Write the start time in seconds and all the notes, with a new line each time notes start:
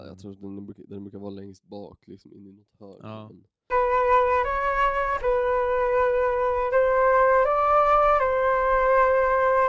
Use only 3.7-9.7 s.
3.70 B4
4.44 C#5
5.21 B4
6.71 C5
7.45 D5
8.19 C5